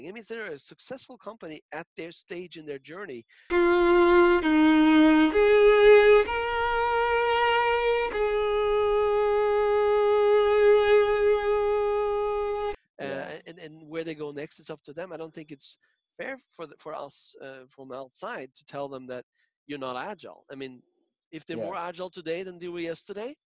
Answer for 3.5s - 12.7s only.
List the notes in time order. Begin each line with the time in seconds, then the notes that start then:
3.50 F4
4.42 D#4
5.33 G#4
6.26 A#4
8.12 G#4